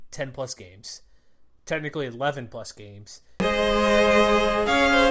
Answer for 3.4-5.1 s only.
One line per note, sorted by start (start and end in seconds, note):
3.40 4.67 G#3
3.40 5.10 G#4
3.40 4.65 C5
3.40 4.66 D#5
4.66 5.11 C#4
4.66 4.89 C#5
4.66 5.11 F5
4.91 5.11 C5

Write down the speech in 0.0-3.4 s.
ten plus games, technically eleven plus games,